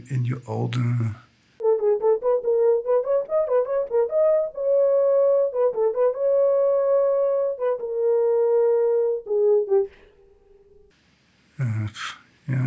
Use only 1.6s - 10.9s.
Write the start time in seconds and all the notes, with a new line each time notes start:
1.60 A4
1.79 G#4
2.00 A4
2.22 B4
2.44 A#4
2.84 B4
3.04 C#5
3.28 D#5
3.48 B4
3.65 C#5
3.90 A#4
4.09 D#5
4.54 C#5
5.52 B4
5.74 A4
5.94 B4
6.13 C#5
7.58 B4
7.79 A#4
9.26 G#4
9.67 G4